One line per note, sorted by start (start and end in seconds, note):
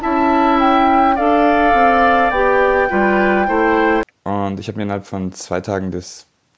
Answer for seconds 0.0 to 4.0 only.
0.00 1.19 C#4
0.00 1.15 E4
0.00 1.15 E5
0.00 0.58 A5
0.59 1.17 G5
1.15 1.73 D4
1.15 2.32 A4
1.15 2.88 D5
1.15 2.30 F5
1.73 2.30 C4
2.30 2.88 B3
2.30 2.89 G4
2.30 4.03 G5
2.89 3.48 G3
2.89 3.46 F4
2.89 3.46 B4
3.46 4.03 A3
3.46 4.03 E4
3.46 4.03 C5